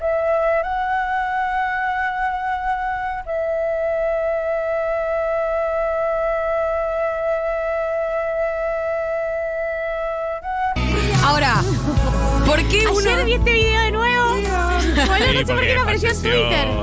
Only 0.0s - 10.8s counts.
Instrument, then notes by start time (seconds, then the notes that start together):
flute
0.00 E5
0.62 F#5
3.25 E5
10.41 F#5